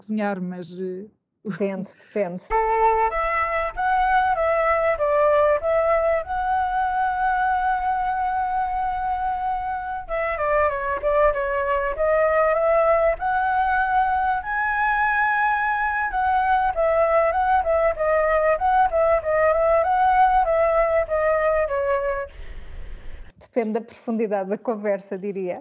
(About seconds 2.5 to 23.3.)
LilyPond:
\new Staff \with { instrumentName = "flute" } { \time 4/4 \tempo 4 = 97 a'4 e''4 fis''4 e''4 | d''4 e''4 fis''2~ | fis''1~ | fis''16 e''8 d''8 cis''8 d''8 cis''4 dis''8.~ |
dis''16 e''4 fis''2 gis''8.~ | gis''2 fis''4 e''4 | fis''8 e''8 dis''4 fis''8 e''8 dis''8 e''8 | fis''4 e''4 dis''4 cis''4 | }